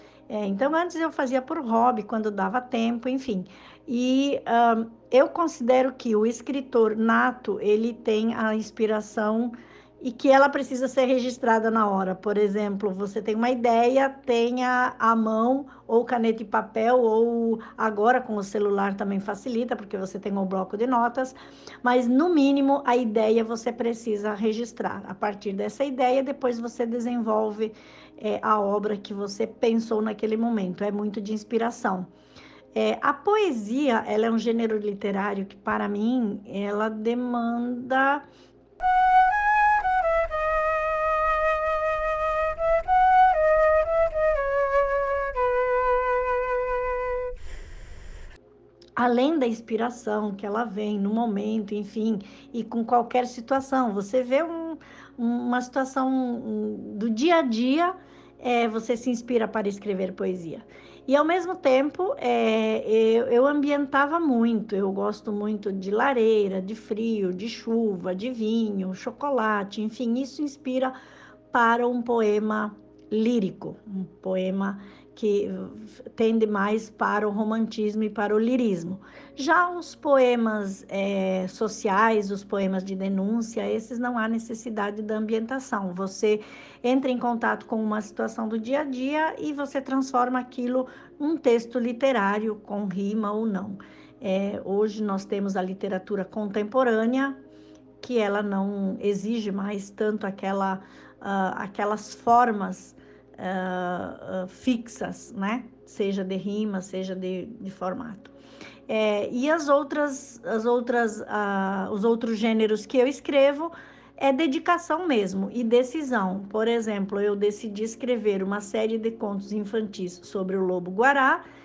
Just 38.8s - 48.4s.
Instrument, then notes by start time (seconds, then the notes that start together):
flute
38.80 F#5
39.30 G#5
39.82 F#5
40.02 E5
40.29 D#5
42.57 E5
42.85 F#5
43.33 D#5
43.84 E5
44.11 D#5
44.35 C#5
45.34 B4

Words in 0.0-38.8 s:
É, então, antes eu fazia por hobby, quando dava tempo, enfim. E um, eu considero que o escritor nato, ele tem a inspiração e que ela precisa ser registrada na hora. Por exemplo, você tem uma ideia, tenha a mão ou caneta e papel, ou agora com o celular também facilita, porque você tem um bloco de notas, mas no mínimo a ideia você precisa registrar. A partir dessa ideia, depois você desenvolve é, a obra que você pensou naquele momento. É muito de inspiração. É, a poesia, ela é um gênero literário que, para mim, ela demanda,